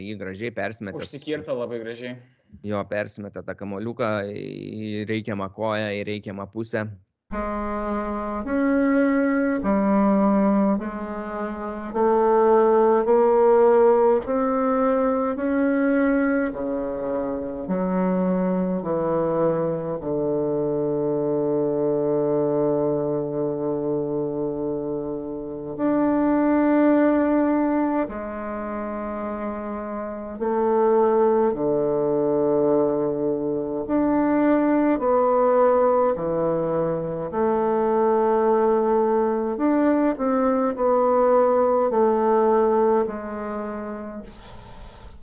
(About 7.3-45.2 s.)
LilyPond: \new Staff \with { instrumentName = "bassoon" } { \time 4/4 \tempo 4 = 52 gis4 cis'4 g4 gis4 | a4 ais4 c'4 cis'4 | cis4 fis4 e4 d4~ | d1 |
d'2 gis2 | a4 d2 d'4 | b4 e4 a2 | d'8 c'8 b4 a4 gis4 | }